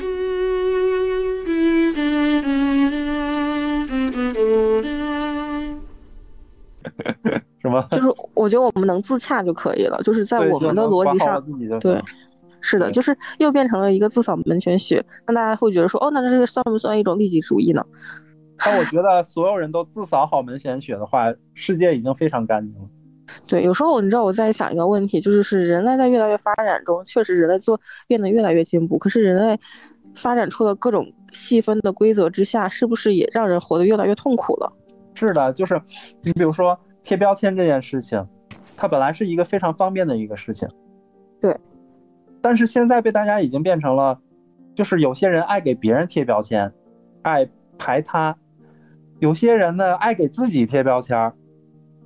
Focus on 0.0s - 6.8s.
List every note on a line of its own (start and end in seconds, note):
0.00 1.45 F#4
1.46 1.94 E4
1.95 2.42 D4
2.42 2.90 C#4
2.90 3.87 D4
3.88 4.13 C4
4.13 4.34 B3
4.34 4.83 A3
4.83 5.79 D4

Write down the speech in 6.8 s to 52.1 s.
什么？就是我觉得我们能自洽就可以了， 就是在我们的逻辑上，对，是的，就是又变成了一个自扫门前雪，那大家会觉得说，哦，那这个算不算一种利己主义呢？但我觉得所有人都自扫好门前雪的话，世界已经非常干净了。对，有时候你知道我在想一个问题，就是是人类在越来越发展中，确实人类做变得越来越进步，可是人类发展出的各种细分的规则之下，是不是也让人活得越来越痛苦了？是的，就是你比如说贴标签这件事情，它本来是一个非常方便的一个事情，对，但是现在被大家已经变成了，就是有些人爱给别人贴标签，爱排他，有些人呢爱给自己贴标签，对。